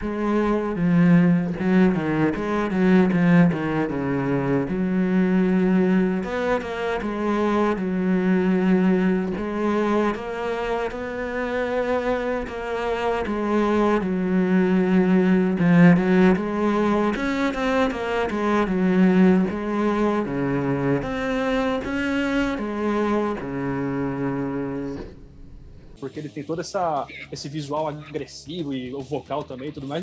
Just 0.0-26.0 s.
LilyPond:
\new Staff \with { instrumentName = "cello" } { \time 4/4 \tempo 4 = 77 gis4 f4 fis8 dis8 gis8 fis8 | f8 dis8 cis4 fis2 | b8 ais8 gis4 fis2 | gis4 ais4 b2 |
ais4 gis4 fis2 | f8 fis8 gis4 cis'8 c'8 ais8 gis8 | fis4 gis4 cis4 c'4 | cis'4 gis4 cis2 | }